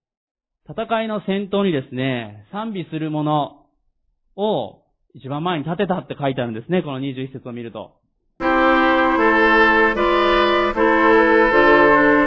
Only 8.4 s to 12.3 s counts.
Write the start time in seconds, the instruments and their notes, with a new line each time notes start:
8.40 bassoon C4, clarinet E4, oboe G4, flute C5
9.16 bassoon A3, oboe A4
9.94 bassoon G#3, clarinet F4, oboe B4, flute D5
10.74 bassoon A3, clarinet E4, oboe A4, flute C5
11.16 flute B4
11.50 bassoon D3, clarinet F4, flute C5
11.92 clarinet D4